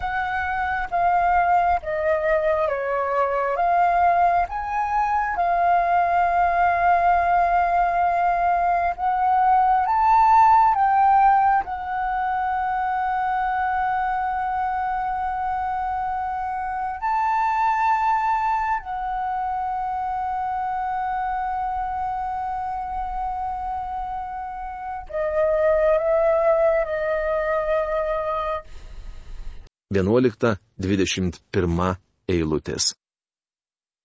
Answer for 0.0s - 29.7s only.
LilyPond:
\new Staff \with { instrumentName = "flute" } { \time 4/4 \tempo 4 = 67 fis''4 f''4 dis''4 cis''4 | f''4 gis''4 f''2~ | f''2 fis''4 a''4 | g''4 fis''2.~ |
fis''2. a''4~ | a''4 fis''2.~ | fis''1 | dis''4 e''4 dis''2 | }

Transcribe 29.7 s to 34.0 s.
11-21 eilutės.